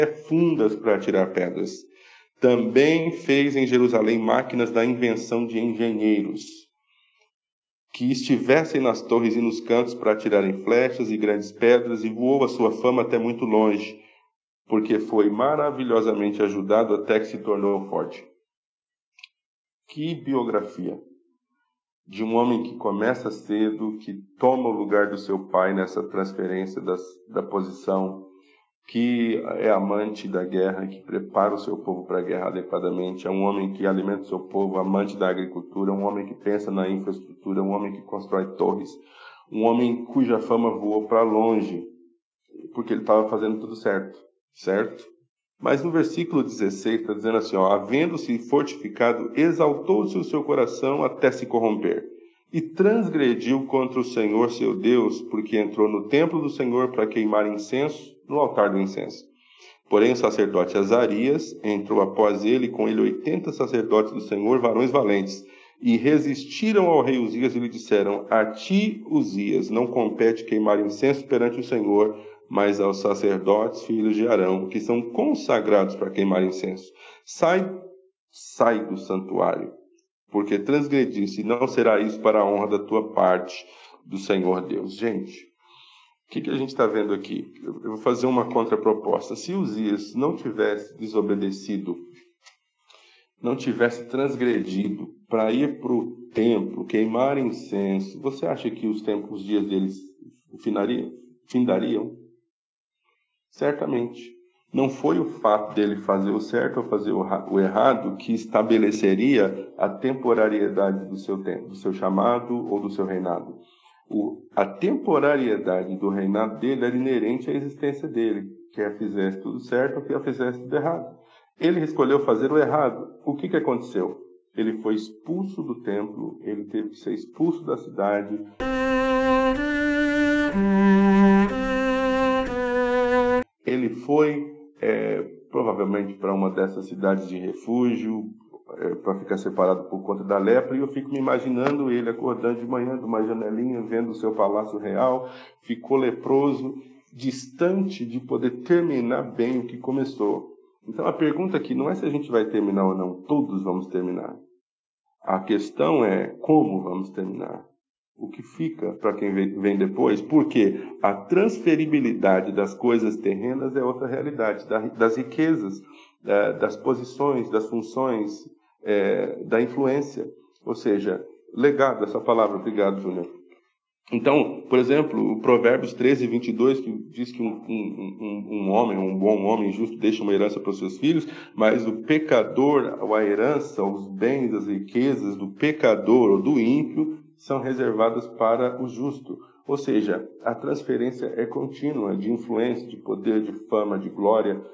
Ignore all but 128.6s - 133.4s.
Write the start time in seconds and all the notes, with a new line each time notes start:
128.60 C4
129.55 D4
130.52 G3
131.49 C4
132.47 B3